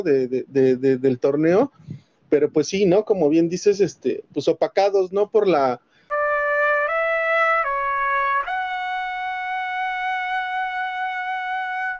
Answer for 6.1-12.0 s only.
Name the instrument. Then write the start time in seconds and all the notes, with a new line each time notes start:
trumpet
6.10 D5
6.88 E5
7.64 C#5
8.46 F#5